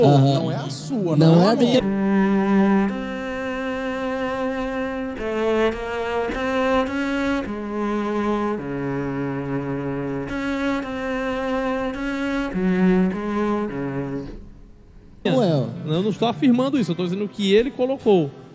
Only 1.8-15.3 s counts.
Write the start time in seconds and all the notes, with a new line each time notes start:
1.80 G3
2.89 C4
5.18 A3
5.72 A#3
6.34 C4
6.87 C#4
7.46 G#3
8.58 C#3
10.29 C#4
10.83 C4
11.94 C#4
12.53 F#3
13.13 G#3
13.68 C#3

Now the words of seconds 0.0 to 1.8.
Aham. Não é a sua, Não não, é a do minha.